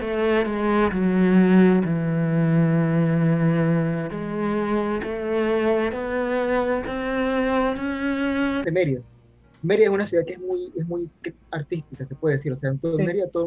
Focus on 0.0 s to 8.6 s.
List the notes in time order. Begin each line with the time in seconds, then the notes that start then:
0.00 A3
0.45 G#3
0.91 F#3
1.84 E3
4.10 G#3
5.02 A3
5.92 B3
6.86 C4
7.76 C#4